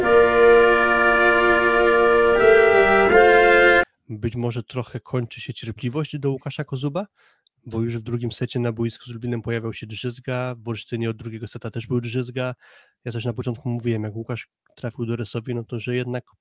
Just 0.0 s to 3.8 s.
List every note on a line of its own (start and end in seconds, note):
0.00 2.39 A#3
0.00 2.35 F4
0.00 3.12 A#4
0.00 2.39 D5
2.35 2.73 A3
2.35 3.08 G4
2.35 3.10 E5
2.73 3.09 G3
3.09 3.82 A3
3.09 3.84 F4
3.09 3.84 C5
3.09 3.83 F5